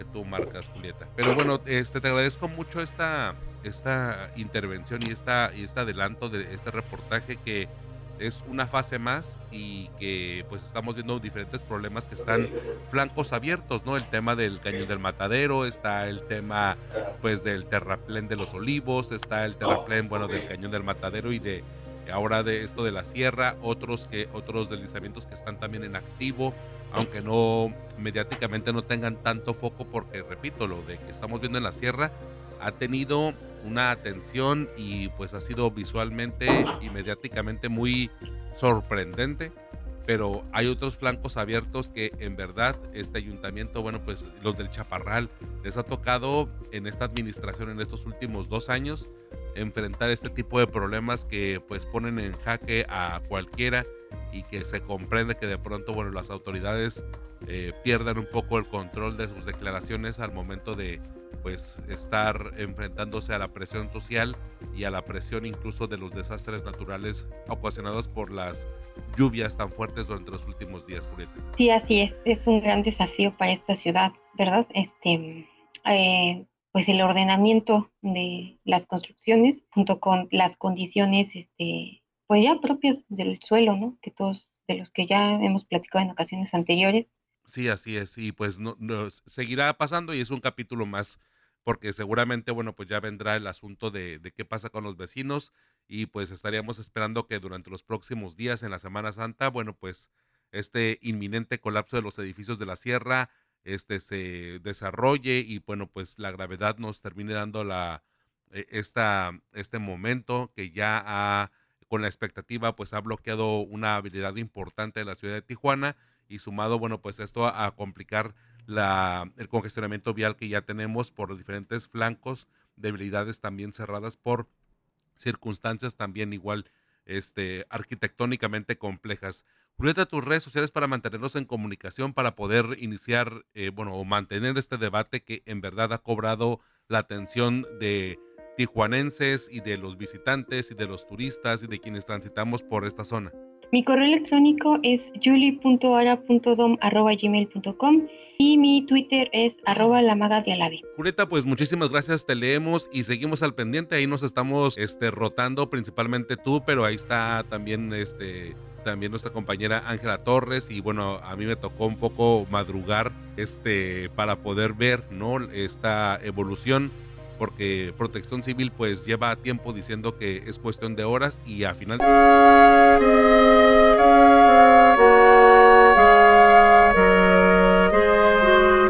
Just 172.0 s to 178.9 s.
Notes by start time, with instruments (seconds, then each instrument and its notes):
172.00 bassoon C#4, clarinet G#4, oboe C#5, flute F5
172.98 bassoon C4, oboe D#5, flute D#5
173.96 bassoon C#4, oboe C#5, flute F5
174.46 bassoon C4
174.96 bassoon A#3, clarinet F#4, flute F#5
175.94 bassoon G#3, clarinet G#4, flute F5
176.93 bassoon F#3, clarinet A#4, flute D#5
177.91 bassoon G#3, clarinet G#4, oboe C5
178.41 clarinet F#4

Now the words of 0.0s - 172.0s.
que tú marcas, Julieta. Pero bueno, este, te agradezco mucho esta, esta intervención y, esta, y este adelanto de este reportaje que es una fase más y que pues estamos viendo diferentes problemas que están flancos abiertos, ¿no? El tema del cañón del matadero, está el tema pues del terraplén de los olivos, está el terraplén, bueno, del cañón del matadero y de ahora de esto de la sierra, otros que otros deslizamientos que están también en activo, aunque no mediáticamente no tengan tanto foco porque repito, lo de que estamos viendo en la sierra ha tenido una atención y pues ha sido visualmente y mediáticamente muy sorprendente. Pero hay otros flancos abiertos que en verdad este ayuntamiento, bueno, pues los del Chaparral, les ha tocado en esta administración en estos últimos dos años enfrentar este tipo de problemas que pues ponen en jaque a cualquiera y que se comprende que de pronto, bueno, las autoridades eh, pierdan un poco el control de sus declaraciones al momento de, pues estar enfrentándose a la presión social y a la presión incluso de los desastres naturales ocasionados por las lluvias tan fuertes durante los últimos días, Julieta. Sí, así es, es un gran desafío para esta ciudad, ¿verdad? Este, eh, pues el ordenamiento de las construcciones junto con las condiciones, este, pues ya propias del suelo, ¿no? Que todos de los que ya hemos platicado en ocasiones anteriores, Sí, así es. Y pues no, seguirá pasando y es un capítulo más porque seguramente, bueno, pues ya vendrá el asunto de, de, qué pasa con los vecinos y pues estaríamos esperando que durante los próximos días en la Semana Santa, bueno, pues este inminente colapso de los edificios de la sierra este se desarrolle y bueno, pues la gravedad nos termine dando la e, esta este momento que ya ha con la expectativa pues ha bloqueado una habilidad importante de la ciudad de Tijuana y sumado, bueno, pues esto a, complicar la, el congestionamiento vial que ya tenemos por diferentes flancos, debilidades también cerradas por circunstancias también igual este, arquitectónicamente complejas. Julieta, tus redes sociales para mantenernos en comunicación, para poder iniciar, eh, bueno, o mantener este debate que en verdad ha cobrado la atención de tijuanenses y de los visitantes y de los turistas y de quienes transitamos por esta zona. Mi correo electrónico es juli.ara.dom.gmail.com y mi Twitter es arroba la maga de Alavi. Julieta, pues muchísimas gracias, te leemos y seguimos al pendiente. Ahí nos estamos este, rotando, principalmente tú, pero ahí está también este también nuestra compañera Ángela Torres y bueno, a mí me tocó un poco madrugar este para poder ver, ¿no? esta evolución porque Protección Civil pues lleva tiempo diciendo que es cuestión de horas y a final